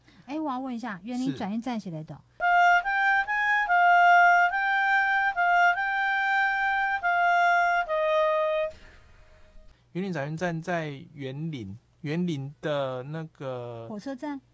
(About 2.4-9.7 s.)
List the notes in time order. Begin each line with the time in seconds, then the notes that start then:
2.40 F5
2.83 G5
3.25 G#5
3.67 F5
4.50 G5
5.34 F5
5.74 G5
7.01 F5
7.86 D#5